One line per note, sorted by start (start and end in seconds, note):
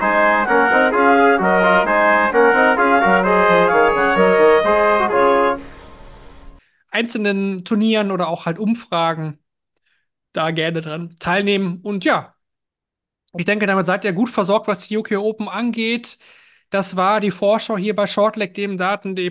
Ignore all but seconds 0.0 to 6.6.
0.00 0.46 G#3
0.00 0.46 D#4
0.00 0.46 C5
0.00 0.44 G#5
0.44 0.71 A#3
0.44 0.70 C#4
0.44 0.91 A#4
0.44 0.91 F#5
0.71 0.92 C4
0.71 0.92 D#4
0.91 1.38 C#4
0.91 1.15 F4
0.91 1.37 G#4
0.91 1.39 F5
1.16 1.38 G#4
1.38 1.83 F#3
1.38 1.61 F#4
1.38 1.86 A#4
1.38 1.85 D#5
1.63 1.85 F4
1.83 2.29 G#3
1.83 2.31 D#4
1.83 2.32 C5
1.83 2.31 G#5
2.31 2.53 A#3
2.31 2.54 C#4
2.31 2.77 A#4
2.31 2.76 F#5
2.53 2.76 C4
2.53 2.76 D#4
2.76 3.00 C#4
2.76 2.99 F4
2.76 3.00 G#4
2.76 3.22 F5
3.00 3.48 F#3
3.00 3.24 F#4
3.00 3.23 A#4
3.23 4.15 G#4
3.23 3.69 C5
3.23 3.66 D#5
3.48 3.71 F3
3.66 3.94 D#3
3.66 4.62 C#5
3.66 3.90 F5
3.94 4.15 C#3
3.94 4.16 F#5
4.15 4.37 F#3
4.15 4.61 A#4
4.15 5.09 D#5
4.37 4.60 D#3
4.64 5.10 G#3
4.64 4.99 G#4
4.64 5.08 C5
4.99 5.10 F#4
5.08 5.59 C#3
5.08 5.57 F4
5.08 5.55 G#4
5.08 5.58 C#5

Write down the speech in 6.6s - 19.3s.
einzelnen Turnieren oder auch halt Umfragen da gerne dran teilnehmen. Und ja, ich denke, damit seid ihr gut versorgt, was die UK Open angeht. Das war die Vorschau hier bei Shortleg, dem Daten.de